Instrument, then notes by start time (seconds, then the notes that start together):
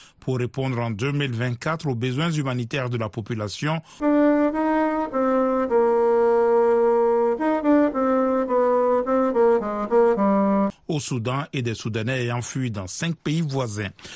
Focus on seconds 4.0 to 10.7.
bassoon
4.00 D4
4.52 D#4
5.12 C4
5.68 A#3
7.38 D#4
7.62 D4
7.93 C4
8.47 B3
9.05 C4
9.33 A#3
9.59 G#3
9.89 A#3
10.16 G3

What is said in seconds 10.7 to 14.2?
au Soudan et des Soudanais ayant fui dans cinq pays voisins.